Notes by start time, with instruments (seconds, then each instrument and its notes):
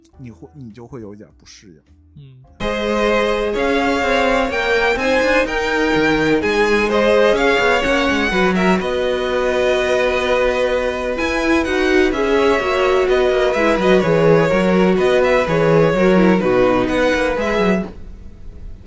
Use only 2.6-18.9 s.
2.60 cello G#3, viola G#4, violin C5 D#5
3.52 cello C#4, violin C#5 F5
4.02 cello C4
4.49 cello A#3, viola A#4, violin G5
4.95 cello C4, viola D#4, violin C5 G#5
5.22 cello D4
5.45 cello D#4, violin A#4 G5
5.94 cello D#3
6.41 cello G#3, violin G#4 G#5
6.88 viola G#4, violin C5 D#5
7.32 cello C#4, violin C#5 F5
7.59 cello B3
7.81 cello A#3, viola C#4, violin F#5
8.10 cello G#3
8.30 cello F#3, viola F#4, violin B4
8.54 violin A#4 E5
8.79 cello B3, violin B4 D#5
11.16 viola E4, cello E4, violin G#5
11.63 cello D#4, viola F#4, violin F#5
12.12 cello C#4, viola G#4, violin E5
12.38 violin C#5
12.59 cello A#3, viola F#4
13.08 cello B3, violin B4 D#5
13.30 cello A#3
13.53 cello G#3, viola E4, violin E5
13.78 cello F#3, viola F#4, violin D#5
14.00 cello E3, viola G#4, violin C#5
14.47 cello F#3, viola F#4, violin A#4
14.96 cello B3, violin B4 D#5
15.23 violin E5
15.47 cello E3, viola G#4, violin C#5
15.93 cello F#3, viola F#4, violin A#4
16.16 viola E4
16.39 cello B2, viola D#4, violin F#4 B4
16.85 cello B3, violin B4 F#5
17.14 cello A#3
17.35 cello G#3, viola G#4, violin E5
17.58 cello F#3